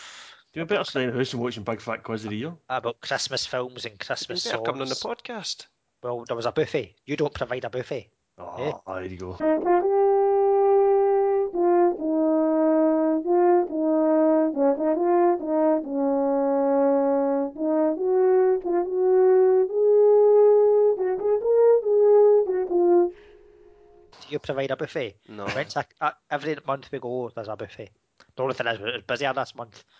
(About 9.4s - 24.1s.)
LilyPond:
\new Staff \with { instrumentName = "horn" } { \time 4/4 \tempo 4 = 140 dis'8 f'8 g'2.~ | g'4 f'4 dis'2~ | dis'4 f'4 dis'2 | cis'8 dis'8 f'4 dis'4 cis'4~ |
cis'2. dis'4 | fis'4. f'8 fis'2 | gis'2. fis'8 gis'8 | ais'4 gis'4. fis'8 f'4 | }